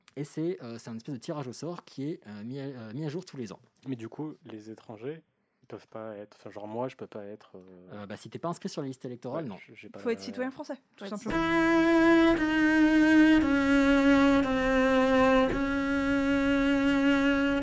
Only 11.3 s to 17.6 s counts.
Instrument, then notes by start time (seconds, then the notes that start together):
cello
11.30 E4
12.37 D#4
13.41 C#4
14.43 C4
15.52 C#4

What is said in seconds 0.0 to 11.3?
Et c'est euh, un espèce de tirage au sort qui est euh, mis, à, euh, mis à jour tous les ans. Mais du coup, les étrangers, peuvent pas être. Enfin, genre moi, je peux pas être. euh, Euh, bah, si t'es pas inscrit sur les listes électorales, ouais, non. pas- faut être citoyen français, tout simplement.